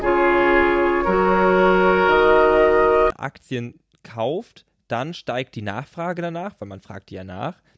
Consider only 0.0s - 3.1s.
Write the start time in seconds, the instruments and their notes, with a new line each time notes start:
0.00 bassoon C#3, clarinet F4, oboe G#4, flute C#5
1.04 bassoon F#3, clarinet F#4, oboe A#4
2.07 bassoon D#3, flute D#5